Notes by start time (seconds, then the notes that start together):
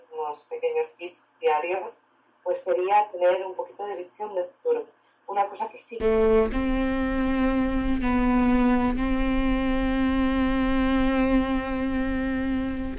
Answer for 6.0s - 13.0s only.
6.00 A3
6.52 C4
8.00 B3
8.96 C4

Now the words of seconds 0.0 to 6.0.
unos pequeños tips diarios, pues sería tener un poquito de visión de futuro. Una cosa que sí